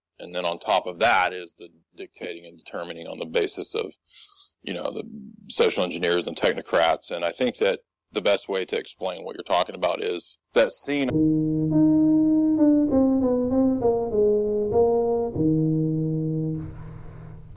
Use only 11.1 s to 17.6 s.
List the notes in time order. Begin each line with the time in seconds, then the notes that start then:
11.10 D#3
11.70 D#4
12.57 D4
12.90 C4
13.21 B3
13.50 C4
13.81 A#3
14.10 G#3
14.71 A#3
15.35 D#3